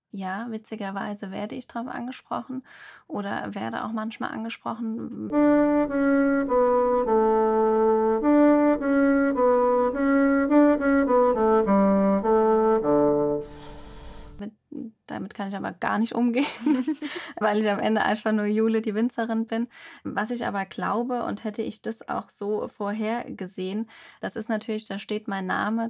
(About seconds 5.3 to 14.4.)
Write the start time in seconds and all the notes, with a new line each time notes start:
5.30 D4
5.87 C#4
6.47 B3
7.05 A3
8.21 D4
8.79 C#4
9.34 B3
9.92 C#4
10.48 D4
10.78 C#4
11.06 B3
11.34 A3
11.65 G3
12.22 A3
12.82 D3